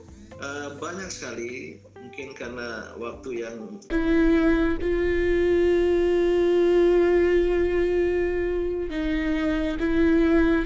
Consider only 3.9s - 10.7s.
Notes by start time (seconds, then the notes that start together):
3.90 E4
4.81 F4
8.90 D#4
9.79 E4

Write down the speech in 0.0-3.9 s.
eh, banyak sekali mungkin karena waktu yang